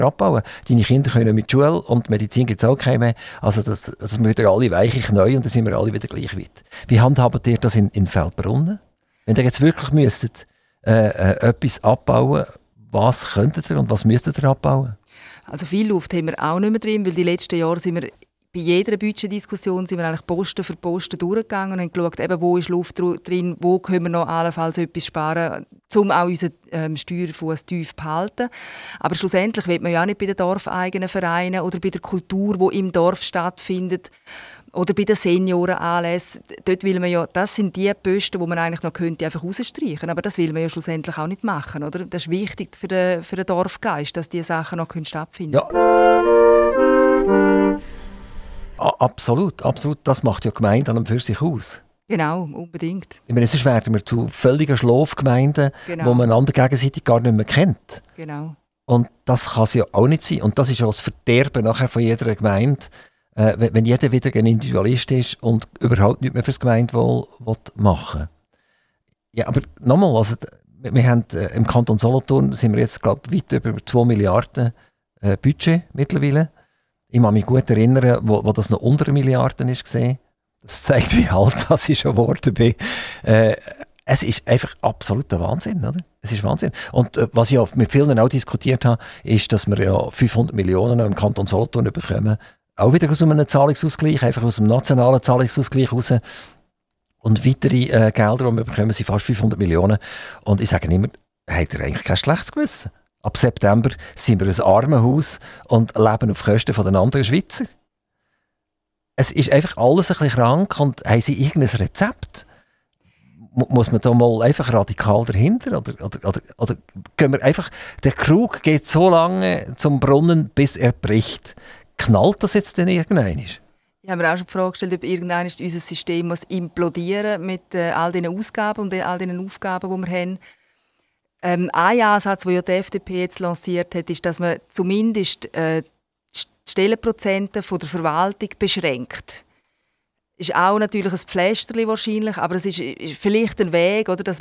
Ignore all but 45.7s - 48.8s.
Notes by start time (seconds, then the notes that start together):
45.70 A3 F4 C5 F5
46.21 A#3 A#4 D5
46.71 C4 D#4 G4 C5
47.26 G3 D4 A#4